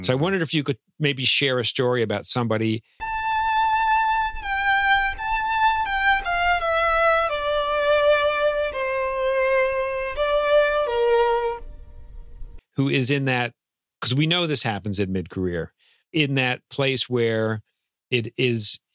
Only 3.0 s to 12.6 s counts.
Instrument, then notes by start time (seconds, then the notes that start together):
violin
3.00 A5
4.42 G5
5.18 A5
5.85 G5
6.24 F5
6.60 E5
7.29 D5
8.72 C5
10.16 D5
10.87 A#4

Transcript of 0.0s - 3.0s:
So I wondered if you could maybe share a story about somebody